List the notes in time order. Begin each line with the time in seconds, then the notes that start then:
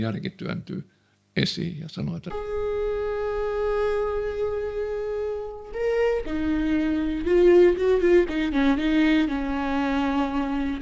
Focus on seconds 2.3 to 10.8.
2.30 G#4
5.73 A#4
6.25 D#4
7.25 F4
7.76 F#4
8.00 F4
8.28 D#4
8.52 C#4
8.77 D#4
9.28 C#4